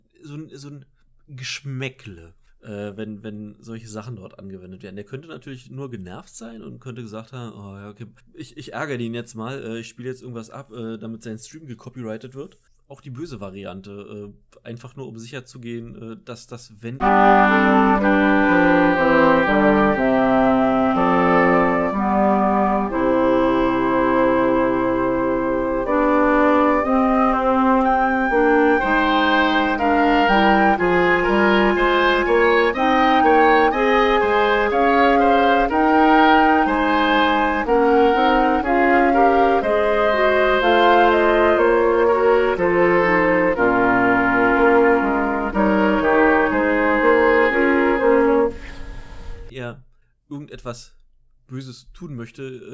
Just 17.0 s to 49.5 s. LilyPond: <<
  \new Staff \with { instrumentName = "flute" } { \time 4/4 \tempo 4 = 61 g'8 a'8 b'4 c''8 d''8 e''4 | d''2 c''2~ | c''4 d''4 dis''8 c''8 g''4~ | g''4 f''8 g''8 gis''2 |
g''4 gis''4 f''4 g''4 | gis''4 fis''4 f''4 dis''4 | f''8 dis''8 cis''4 c''4 ais'4~ | ais'4 cis''4 c''4 ais'8 c''16 cis''16 | }
  \new Staff \with { instrumentName = "oboe" } { \time 4/4 d'4 g'2. | a'4 g'2.~ | g'1 | c''4 ais'4 gis'8 ais'8 c''8 cis''8 |
dis''8 cis''8 dis''8 c''8 cis''8 c''8 ais'4 | c''4 ais'4 gis'8 ais'8 c''4~ | c''4. ais'8 a'4 f'4~ | f'4 ais'8 g'8 gis'2 | }
  \new Staff \with { instrumentName = "clarinet" } { \time 4/4 b8 c'8 d'4 c'8 g8 c'4~ | c'4 b4 e'2~ | e'4 d'4 c'4. d'8 | dis'4 d'8 e'8 f'2 |
dis'4 gis'2 dis'4~ | dis'4 cis'8 dis'8 f'8 g'8 gis'8 fis'8 | f'4. fis'8 f'8 dis'8 cis'4~ | cis'4 dis'2 f'8 cis'8 | }
  \new Staff \with { instrumentName = "bassoon" } { \time 4/4 g4. f8 e8 d8 c4 | f4 g4 c2~ | c4 b4 c'4. ais8 | gis4. g8 f8 g8 gis8 ais8 |
c'8 ais8 c'8 gis8 cis'4 dis'4 | gis4 ais8 c'8 cis'4 gis4 | a4 ais4 f4 ais,4 | ais8 gis8 g8 dis8 gis8 ais8 cis'8 ais8 | }
>>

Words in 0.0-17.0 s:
so, ein, so ein Geschmäckle, äh, wenn, wenn solche Sachen dort angewendet werden. Der könnte natürlich nur genervt sein und könnte gesagt haben, oh ja, okay, ich, ich ärgere den jetzt mal, äh, ich spiele jetzt irgendwas ab, äh, damit sein Stream gecopyrightet wird. Auch die böse Variante, äh, einfach nur um sicher zu gehen, äh, dass das, wenn